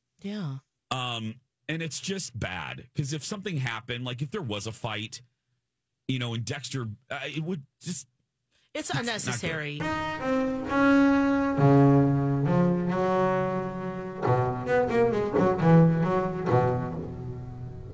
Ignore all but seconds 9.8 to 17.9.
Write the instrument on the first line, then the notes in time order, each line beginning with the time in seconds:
double bass
9.80 D#4
10.20 C4
10.69 C#4
11.58 C#3
12.46 F3
12.90 F#3
14.26 B2
14.66 B3
14.89 A#3
15.11 G#3
15.38 F#3
15.61 E3
16.03 F#3
16.49 B2